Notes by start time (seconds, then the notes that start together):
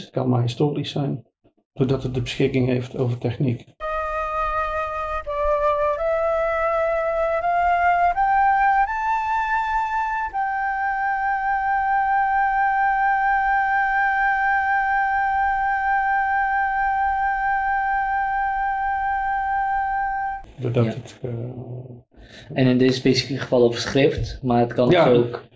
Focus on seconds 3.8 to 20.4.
3.80 D#5
5.26 D5
5.97 E5
7.41 F5
8.14 G5
8.85 A5
10.32 G5